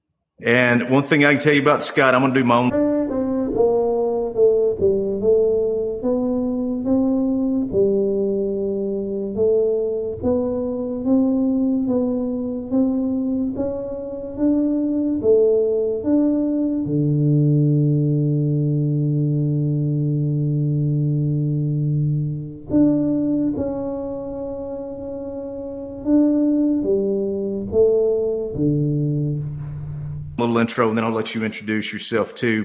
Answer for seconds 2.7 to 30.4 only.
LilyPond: \new Staff \with { instrumentName = "tuba" } { \time 4/4 \tempo 4 = 72 d'8 c'8 ais4 a8 g8 a4 | b4 c'4 g2 | a4 b4 c'4 b4 | c'4 cis'4 d'4 a4 |
d'4 d2.~ | d1 | d'4 cis'2. | d'4 g4 a4 d4 | }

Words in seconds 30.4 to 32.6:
little intro, and then I'll let you introduce yourself too.